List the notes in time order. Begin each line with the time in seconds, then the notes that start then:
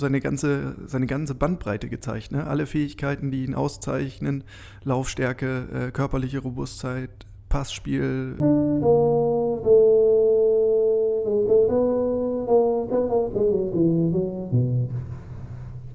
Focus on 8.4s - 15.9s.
8.40 D4
8.81 A#3
9.63 A3
11.24 G#3
11.47 A3
11.68 B3
12.47 A#3
12.90 B3
13.09 A#3
13.34 G#3
13.50 F#3
13.73 E3
14.12 F#3
14.51 B2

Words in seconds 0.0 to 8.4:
seine ganze, seine ganze Bandbreite gezeigt. Ne? Alle Fähigkeiten, die ihn auszeichnen, Laufstärke, äh, körperliche Robustheit, Passspiel,